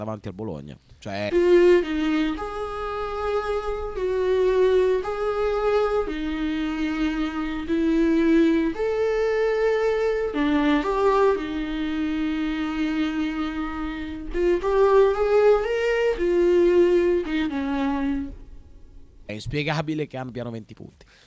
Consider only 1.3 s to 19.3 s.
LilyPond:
\new Staff \with { instrumentName = "viola" } { \time 4/4 \tempo 4 = 113 f'4 dis'4 gis'2~ | gis'4 fis'2 gis'4~ | gis'4 dis'2. | e'2 a'2~ |
a'4 d'4 g'4 dis'4~ | dis'1~ | dis'8 f'8 g'4 gis'4 ais'4 | f'2 dis'8 cis'4. | }